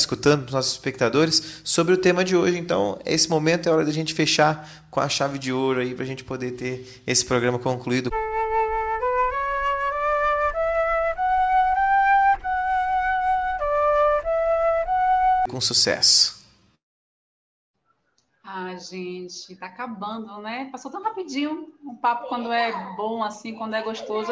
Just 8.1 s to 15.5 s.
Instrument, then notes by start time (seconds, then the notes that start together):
flute
8.11 A4
9.00 B4
9.31 C#5
9.91 D5
10.53 E5
11.15 F#5
11.75 G5
12.42 F#5
13.59 D5
14.23 E5
14.85 F#5